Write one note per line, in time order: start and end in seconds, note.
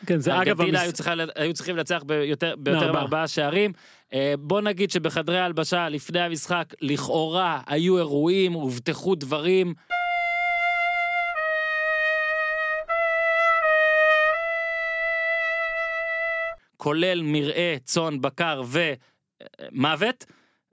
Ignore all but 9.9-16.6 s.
9.90 11.34 F5
11.34 12.83 D#5
12.88 13.61 E5
13.61 14.32 D#5
14.32 16.54 E5